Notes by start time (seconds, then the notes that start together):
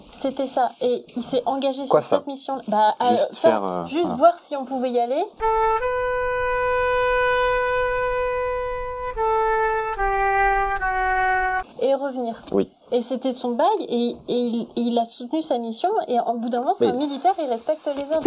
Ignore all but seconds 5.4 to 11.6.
5.40 A4
5.80 B4
9.16 A4
9.96 G4
10.79 F#4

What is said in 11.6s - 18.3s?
et revenir. Oui. Et c'était son bail, et, et il, il a soutenu sa mission, et en bout d'un moment, c'est un militaire, il respecte les ordres.